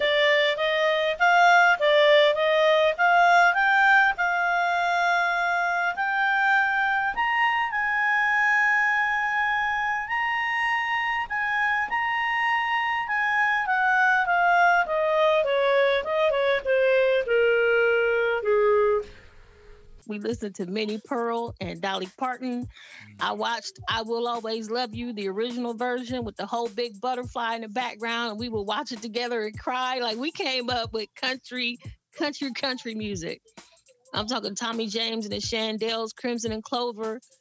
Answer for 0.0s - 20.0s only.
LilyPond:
\new Staff \with { instrumentName = "clarinet" } { \time 4/4 \tempo 4 = 101 d''4 dis''4 f''4 d''4 | dis''4 f''4 g''4 f''4~ | f''2 g''2 | ais''4 gis''2.~ |
gis''4 ais''2 gis''4 | ais''2 gis''4 fis''4 | f''4 dis''4 cis''4 dis''8 cis''8 | c''4 ais'2 gis'4 | }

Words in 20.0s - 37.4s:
We listened to Minnie Pearl and Dolly Parton. I mm. watched I Will Always Love You, the original version with the whole big butterfly in the background. And we would watch it together and cry. Like we came up with country, country, country music. I'm talking Tommy James and the Shondells, Crimson and Clover,